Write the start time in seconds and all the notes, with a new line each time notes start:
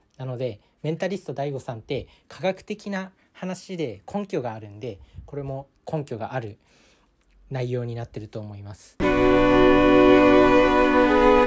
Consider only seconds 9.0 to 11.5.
9.00 B2 D4 F#4 B4
10.65 B3
11.06 G#4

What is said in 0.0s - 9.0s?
なのでメンタリスト DAIGO さんって科学的な話で根拠があるんでこれも根拠がある 内容になってると思います。